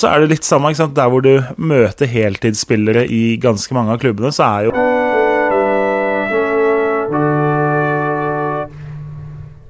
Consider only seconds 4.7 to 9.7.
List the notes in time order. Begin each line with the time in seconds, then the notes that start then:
4.70 B3 D4 B4 F#5
5.11 A3
5.50 G3 E5
6.30 A3 C#4 A4
7.08 D3 F#4 D5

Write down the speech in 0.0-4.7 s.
så er det litt samme, der hvor du møter heltidsspillere i ganske mange av klubbene, så er